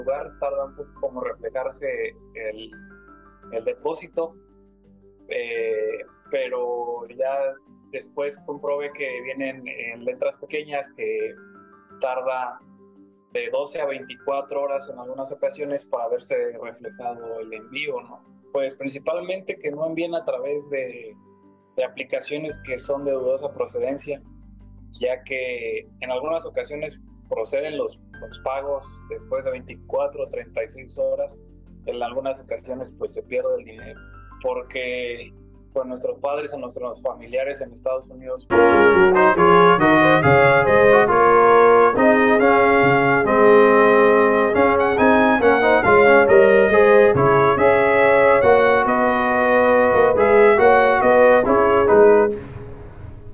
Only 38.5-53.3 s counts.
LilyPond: <<
  \new Staff \with { instrumentName = "trumpet" } { \time 4/4 \tempo 4 = 139 ais'4. c''8 cis''4 dis''4 | f''4 dis''4 cis''2 | dis''4 f''2 dis''4~ | dis''2 f''8 fis''8 gis''4 |
fis''4 f''4 dis''2 | cis''4 e''2 fis''4 | dis''2. e''4 | fis''4 dis''4 cis''4 b'4 | }
  \new Staff \with { instrumentName = "horn" } { \time 4/4 f'4 fis'4 gis'4 ais'8 c''8 | cis''4 c''4 ais'2 | gis'1~ | gis'1 |
ais'8 c''8 cis''2 c''4 | gis'4 cis''2. | b'1 | cis''4 b'4 gis'2 | }
  \new Staff \with { instrumentName = "trombone" } { \time 4/4 cis'4. dis'8 f'4 fis'4 | gis'4. fis'8 f'2 | dis'4 cis'2 c'4~ | c'2 cis'4 dis'4 |
cis'8 dis'8 f'8 cis'8 ais'4 gis'4 | e'4 gis'2 fis'4~ | fis'2. gis'4 | fis'2 e'4 dis'4 | }
  \new Staff \with { instrumentName = "tuba" } { \time 4/4 ais8 gis8 fis4 f4 dis4 | cis4 gis4 ais2 | c'4 cis'4 cis4 gis4~ | gis2 cis'4 c'4 |
ais4 gis4 g4 gis4 | cis4 cis'2 ais4 | b2~ b8 ais8 gis4 | ais4 b4 cis'4 gis4 | }
>>